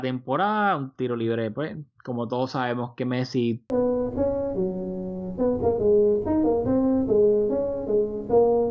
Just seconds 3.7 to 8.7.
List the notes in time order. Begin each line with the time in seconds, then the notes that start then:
3.70 B3
4.16 C#4
4.54 F#3
5.38 B3
5.62 A#3
5.79 G#3
6.25 D#4
6.44 A#3
6.65 C4
7.07 G#3
7.49 C#4
7.86 G#3
8.29 A#3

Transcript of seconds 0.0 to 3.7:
temporada, un tiro libre, pues, como todos sabemos que Messi